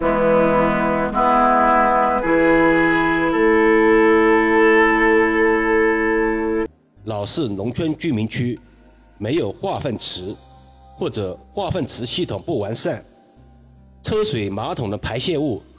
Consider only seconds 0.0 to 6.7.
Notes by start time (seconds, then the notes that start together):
0.00 E3 G#3 B3 E4
1.10 G#3 B3 E4 B4
2.21 E3 E4 G#4
3.31 A3 A4 C#5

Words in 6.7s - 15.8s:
老式农村居民区没有化粪池，或者化粪池系统不完善，车水马桶的排泄物